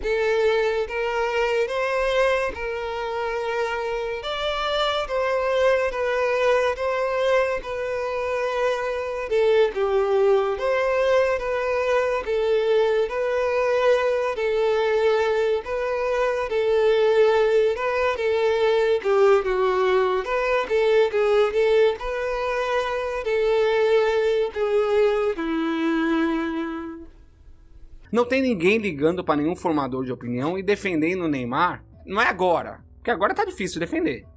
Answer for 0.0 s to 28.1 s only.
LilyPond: \new Staff \with { instrumentName = "violin" } { \time 4/4 \tempo 4 = 71 a'4 ais'4 c''4 ais'4~ | ais'4 d''4 c''4 b'4 | c''4 b'2 a'8 g'8~ | g'8 c''4 b'4 a'4 b'8~ |
b'4 a'4. b'4 a'8~ | a'4 b'8 a'4 g'8 fis'4 | b'8 a'8 gis'8 a'8 b'4. a'8~ | a'4 gis'4 e'2 | }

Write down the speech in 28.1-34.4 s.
Não tem ninguém ligando pra nenhum formador de opinião e defendendo o Neymar. Não é agora, porque agora tá difícil defender.